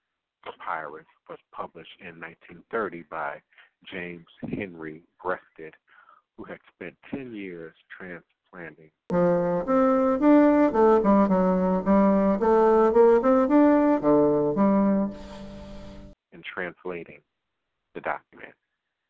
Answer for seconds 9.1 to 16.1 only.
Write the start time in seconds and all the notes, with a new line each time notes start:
9.10 F3
9.65 C4
10.19 D4
10.72 A3
11.03 G3
11.28 F#3
11.84 G3
12.39 A3
12.93 A#3
13.22 C4
13.48 D4
14.00 D3
14.55 G3